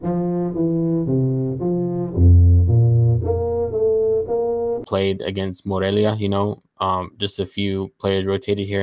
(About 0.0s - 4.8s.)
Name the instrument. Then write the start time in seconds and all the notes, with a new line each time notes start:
tuba
0.02 F3
0.54 E3
1.06 C3
1.60 F3
2.14 F2
2.67 A#2
3.24 A#3
3.71 A3
4.27 A#3